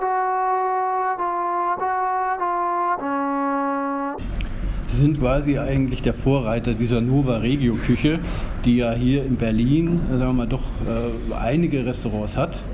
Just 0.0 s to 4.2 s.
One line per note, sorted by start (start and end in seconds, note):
0.00 1.18 F#4
1.18 1.77 F4
1.79 2.38 F#4
2.38 2.98 F4
2.99 4.18 C#4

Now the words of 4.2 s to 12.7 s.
Sie sind quasi eigentlich der Vorreiter dieser Nova Regio Küche, die ja hier in Berlin, sagen wir mal, doch äh, einige Restaurants hat.